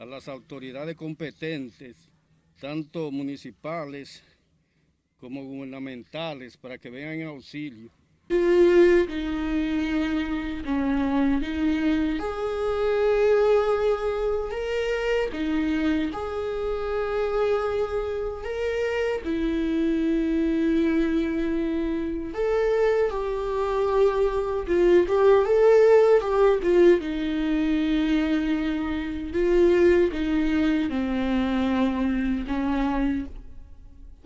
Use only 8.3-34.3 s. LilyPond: \new Staff \with { instrumentName = "viola" } { \time 4/4 \tempo 4 = 77 f'4 dis'2 cis'4 | dis'4 gis'2. | ais'4 dis'4 gis'2~ | gis'4 ais'4 e'2~ |
e'2 a'4 g'4~ | g'4 f'8 g'8 a'4 g'8 f'8 | dis'2. f'4 | dis'4 c'2 cis'4 | }